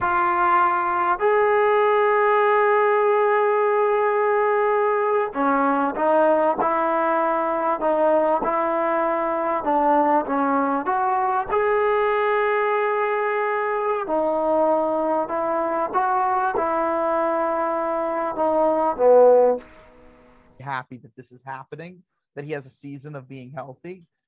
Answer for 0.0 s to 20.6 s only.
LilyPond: \new Staff \with { instrumentName = "trombone" } { \time 4/4 \tempo 4 = 98 f'2 gis'2~ | gis'1~ | gis'8. cis'4 dis'4 e'4~ e'16~ | e'8. dis'4 e'2 d'16~ |
d'8. cis'4 fis'4 gis'4~ gis'16~ | gis'2. dis'4~ | dis'4 e'4 fis'4 e'4~ | e'2 dis'4 b4 | }